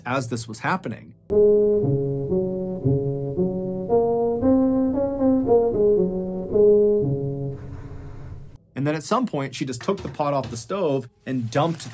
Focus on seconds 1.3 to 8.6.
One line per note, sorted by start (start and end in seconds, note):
1.30 1.82 G#3
1.82 2.29 C#3
2.29 2.81 F#3
2.84 3.36 C#3
3.36 3.88 F#3
3.88 4.41 A#3
4.41 4.93 C4
4.93 5.18 C#4
5.18 5.44 C4
5.46 5.73 A#3
5.73 5.96 G#3
5.96 6.48 F#3
6.52 7.02 G#3
7.02 7.54 C#3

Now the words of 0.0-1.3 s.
as this was happening.